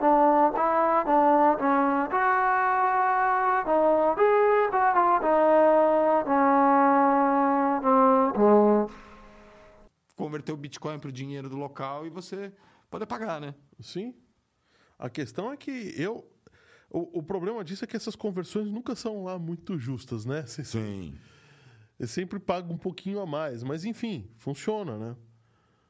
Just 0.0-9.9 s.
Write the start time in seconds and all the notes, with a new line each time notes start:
0.00 D4
0.56 E4
1.06 D4
1.58 C#4
2.11 F#4
3.65 D#4
4.16 G#4
4.72 F#4
4.95 F4
5.22 D#4
6.25 C#4
7.82 C4
8.35 G#3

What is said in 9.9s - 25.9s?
converteu o Bitcoin para o dinheiro do local e você poder pagar, né? Sim. A questão é que eu. O, o problema disso é que essas conversões nunca são lá muito justas, né? Você, Sim. você sempre paga um pouquinho a mais, mas enfim, funciona, né?